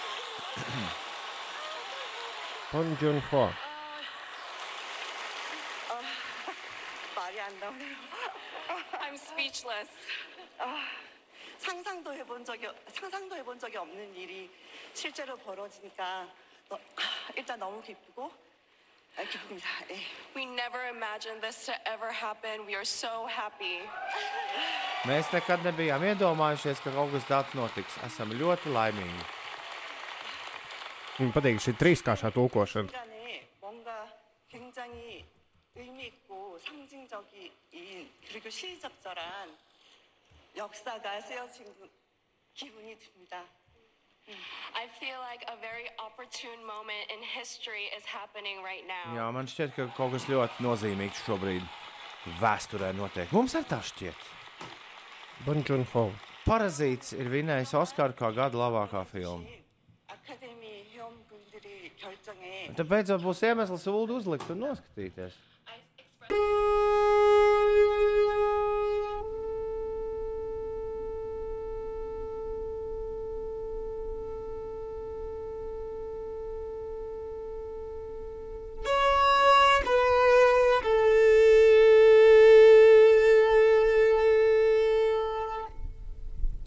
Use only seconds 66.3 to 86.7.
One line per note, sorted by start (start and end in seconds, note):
66.30 69.20 G#4
69.20 78.85 A4
78.85 79.82 C#5
79.85 80.82 B4
80.82 85.66 A4